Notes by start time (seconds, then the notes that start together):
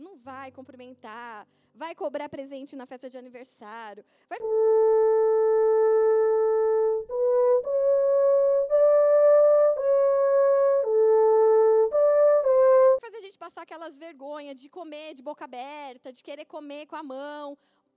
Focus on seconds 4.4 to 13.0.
4.40 A4
7.09 B4
7.63 C#5
8.70 D5
9.76 C#5
10.83 A4
11.91 D5
12.44 C5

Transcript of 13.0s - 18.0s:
fazer a gente passar aquelas vergonhas de comer de boca aberta, de querer comer com a mão.